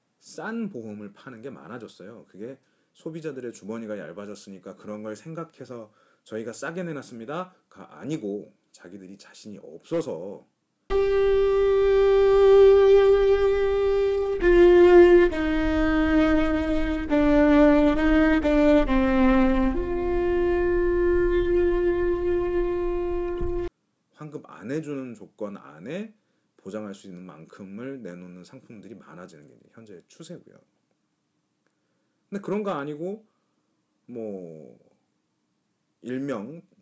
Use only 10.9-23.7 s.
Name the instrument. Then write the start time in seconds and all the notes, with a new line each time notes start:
viola
10.90 G4
14.41 F4
15.30 D#4
17.10 D4
17.96 D#4
18.42 D4
18.86 C4
19.74 F4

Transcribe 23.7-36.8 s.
환급 안 해주는 조건 안에 보장할 수 있는 만큼을 내놓는 상품들이 많아지는 게 현재 추세고요. 근데 그런 거 아니고 뭐 일명